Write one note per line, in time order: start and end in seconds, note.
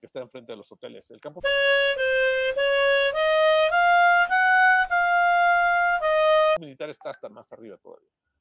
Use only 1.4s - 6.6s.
1.43 1.96 C#5
1.96 2.54 C5
2.56 3.13 C#5
3.13 3.70 D#5
3.70 4.28 F5
4.28 4.86 F#5
4.89 6.00 F5
6.00 6.57 D#5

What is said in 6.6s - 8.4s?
militar está hasta más arriba todavía.